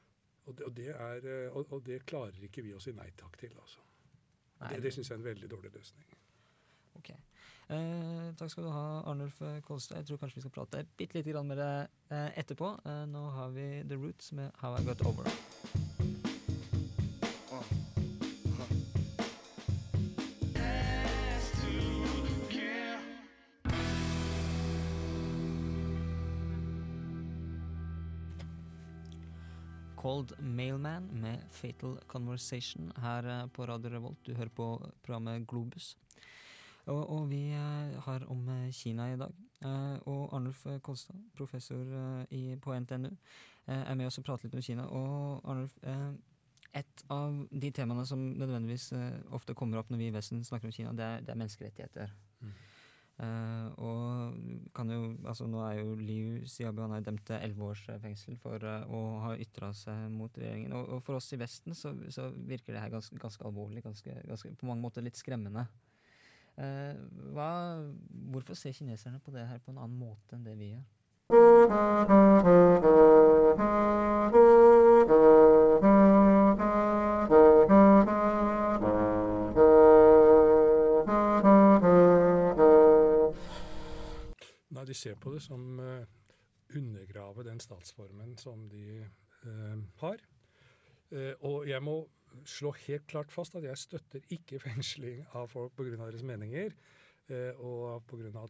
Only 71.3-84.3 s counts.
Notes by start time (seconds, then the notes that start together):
71.30 A#3
71.68 G#3
72.07 G3
72.42 F3
72.80 D#3
73.57 G#3
74.31 A#3
75.06 D#3
75.80 G3
76.58 G#3
77.28 D#3
77.68 G3
78.05 G#3
78.80 G#2
79.54 D#3
81.06 G#3
81.42 G3
81.80 F3
82.56 D#3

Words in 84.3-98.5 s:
Nei, De ser på det som uh, undergrave den statsformen som de uh, har. Uh, og jeg må slå helt klart fast at jeg støtter ikke fengsling av folk pga. deres meninger eh, og pga.